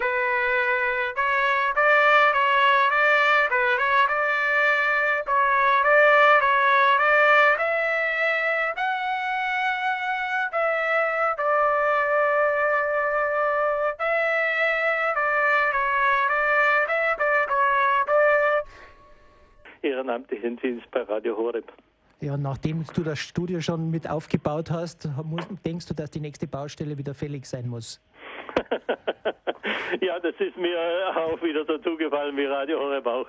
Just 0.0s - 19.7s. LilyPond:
\new Staff \with { instrumentName = "trumpet" } { \time 4/4 \tempo 4 = 103 b'2 cis''4 d''4 | cis''4 d''4 b'8 cis''8 d''4~ | d''4 cis''4 d''4 cis''4 | d''4 e''2 fis''4~ |
fis''2 e''4. d''8~ | d''1 | e''2 d''4 cis''4 | d''4 e''8 d''8 cis''4 d''4 | }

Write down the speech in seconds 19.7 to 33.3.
ehrenamtlichen Dienst bei Radio Horeb. Ja, nachdem du das Studio schon mit aufgebaut hast, denkst du, dass die nächste Baustelle wieder fällig sein muss? ja, das ist mir auch wieder so zugefallen wie Radio Horeb auch.